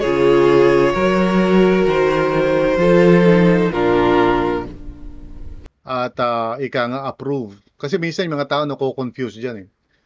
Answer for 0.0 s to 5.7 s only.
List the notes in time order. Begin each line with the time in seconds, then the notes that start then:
0.00 C#3 F4 G#4 C#5
0.93 F#3 F#4 A#4
1.85 D#3 C5
2.77 F3 F4 A4
3.24 D#4
3.72 A#2 D4 F4 A#4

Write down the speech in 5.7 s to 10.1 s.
at uh, ika nga approve. Kasi minsan yung mga tao nako-confuse dyan eh.